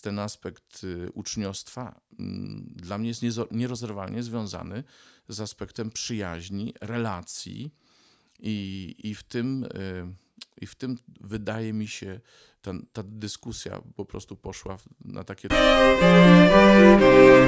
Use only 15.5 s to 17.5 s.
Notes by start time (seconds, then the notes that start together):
15.50 C4 D#4 D5 D#5
15.74 G4 C5
16.00 F3 G#4 D5
16.24 D4
16.48 G3 G4 B4
16.77 F4
16.98 C3 D#4 G4 C5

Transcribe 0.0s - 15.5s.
ten aspekt y, uczniostwa mm, dla mnie jest nierozerwalnie związany z aspektem przyjaźni, relacji, i, i, w, tym, y, i w tym wydaje mi się, ta, ta dyskusja po prostu poszła na takie